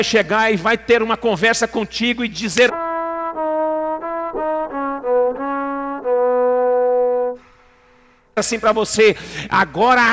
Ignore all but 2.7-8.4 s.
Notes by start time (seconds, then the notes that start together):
2.70 E4
3.35 D#4
4.00 E4
4.36 D#4
4.70 C#4
5.02 B3
5.36 C#4
6.02 B3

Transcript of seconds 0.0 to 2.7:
chegar e vai ter uma conversa contigo e dizer